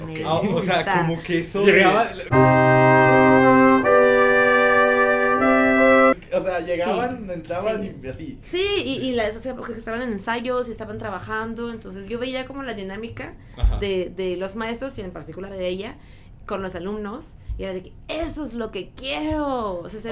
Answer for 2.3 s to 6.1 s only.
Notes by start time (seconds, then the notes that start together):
2.30 C3 D#4 G4 C5
3.07 C4
3.42 C4
3.83 B3 G4 D5
5.39 C4 E5
5.76 C5